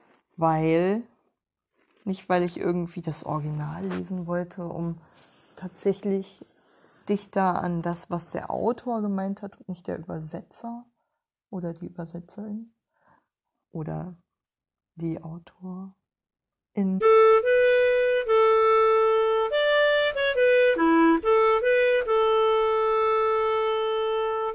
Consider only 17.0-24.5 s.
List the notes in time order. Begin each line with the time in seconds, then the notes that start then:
17.00 A4
17.42 B4
18.26 A4
19.50 D5
20.14 C#5
20.35 B4
20.76 E4
21.22 A4
21.61 B4
22.06 A4